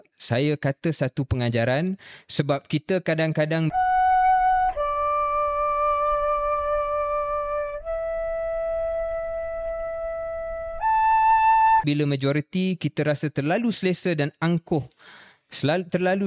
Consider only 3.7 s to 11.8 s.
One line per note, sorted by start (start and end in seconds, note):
3.70 4.72 F#5
4.74 7.79 D5
7.79 10.80 E5
10.80 11.81 A5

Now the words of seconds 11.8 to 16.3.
bila majoriti kita rasa terlalu selesa dan angkuh. Selalu, terlalu